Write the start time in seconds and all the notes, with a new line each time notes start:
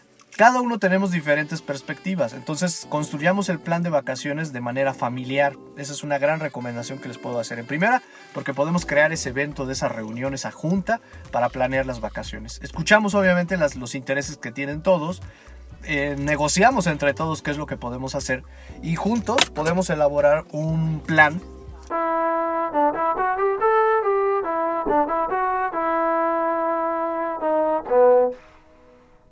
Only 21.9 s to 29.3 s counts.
21.90 E4
22.72 D4
22.94 E4
23.17 F#4
23.37 G4
23.60 A4
24.02 G4
24.43 E4
24.88 D4
25.07 E4
25.29 F#4
25.72 E4
27.40 D#4
27.89 B3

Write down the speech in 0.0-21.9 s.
cada uno tenemos diferentes perspectivas, entonces construyamos el plan de vacaciones de manera familiar. Esa es una gran recomendación que les puedo hacer. En primera, porque podemos crear ese evento de esa reunión, esa junta para planear las vacaciones. Escuchamos obviamente los intereses que tienen todos, eh, negociamos entre todos qué es lo que podemos hacer y juntos podemos elaborar un plan